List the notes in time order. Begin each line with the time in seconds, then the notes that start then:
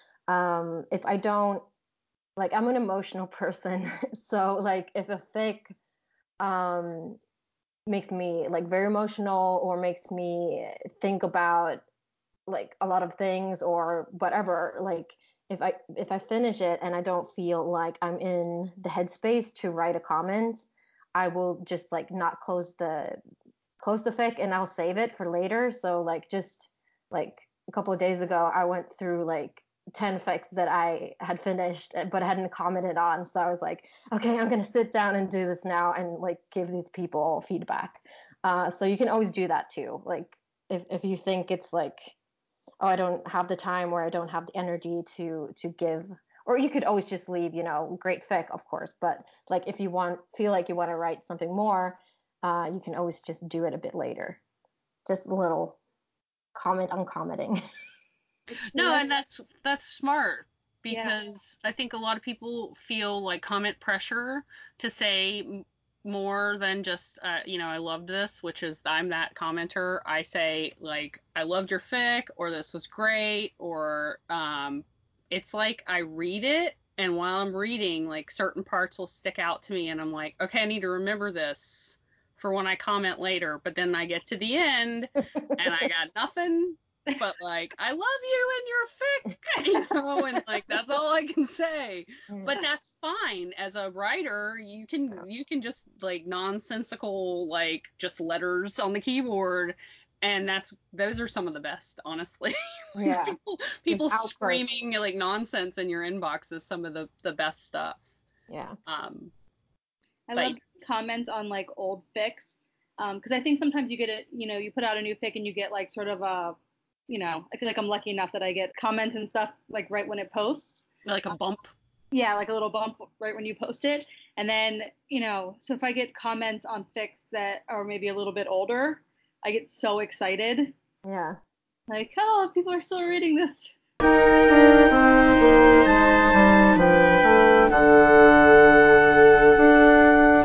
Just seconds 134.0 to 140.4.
134.00 D#4 A#4 G5
134.48 D4
134.89 C4 C5
135.39 A#3
135.85 G#3 A5
136.32 G3
136.75 F3 D4 B4 G5
137.22 A3
137.70 D3 A4 F#5
139.56 D4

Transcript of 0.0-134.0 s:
um, if I don't like I'm an emotional person, so like if a fic um, makes me like very emotional or makes me think about like a lot of things or whatever, like if I if I finish it and I don't feel like I'm in the headspace to write a comment, I will just like not close the close the fic and I'll save it for later. So like just like a couple of days ago, I went through like 10 fics that I had finished but hadn't commented on. So I was like, okay, I'm gonna sit down and do this now and like give these people feedback. Uh, so you can always do that too. Like if if you think it's like, oh, I don't have the time or I don't have the energy to to give or you could always just leave, you know, great fic, of course. But like if you want, feel like you want to write something more, uh, you can always just do it a bit later. Just a little comment on commenting. No, and that's that's smart Yeah. because I think a lot of people feel like comment pressure to say more than just uh, you know I loved this, which is I'm that commenter. I say like I loved your fic or this was great or um, it's like I read it and while I'm reading like certain parts will stick out to me and I'm like okay I need to remember this for when I comment later. But then I get to the end and I got nothing but like I love you and your fic, you know, and like that's all I can say. But that's fine. As a writer, you can you can just like nonsensical like just letters on the keyboard and that's those are some of the best, honestly. yeah, people people outbursts. screaming like nonsense in your inbox is some of the the best stuff. yeah, Um I Like- love comments on like old fics because I think sometimes you get it, you know, you put out a new fic and you get like sort of a, you know, I feel like I'm lucky enough that I get comments and stuff like right when it posts. like a bump. Yeah, like a little bump right when you post it. And then, you know, so if I get comments on fics that are maybe a little bit older, I get so excited. yeah. Like, oh, people are still reading this